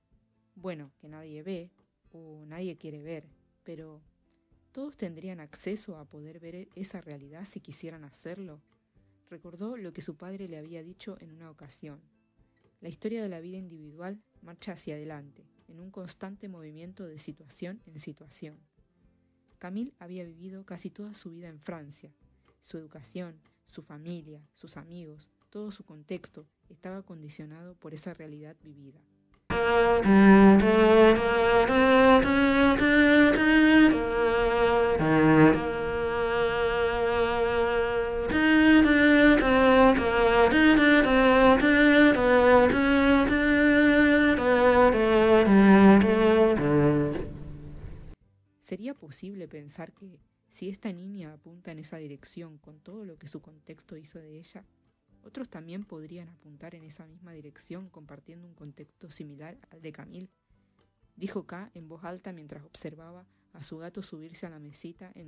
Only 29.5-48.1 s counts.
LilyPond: \new Staff \with { instrumentName = "cello" } { \time 4/4 \tempo 4 = 109 ais4 g4 a4 ais4 | c'4 cis'4 d'4 dis'4 | ais2 dis4 ais4~ | ais1 |
dis'4 d'4 c'4 ais4 | dis'8 d'8 c'4 d'4 b4 | cis'4 d'2 b4 | a4 g4 a4 d4 | }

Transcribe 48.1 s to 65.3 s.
¿Sería posible pensar que, si esta niña apunta en esa dirección con todo lo que su contexto hizo de ella, otros también podrían apuntar en esa misma dirección compartiendo un contexto similar al de Camille. Dijo K en voz alta mientras observaba a su gato subirse a la mesita en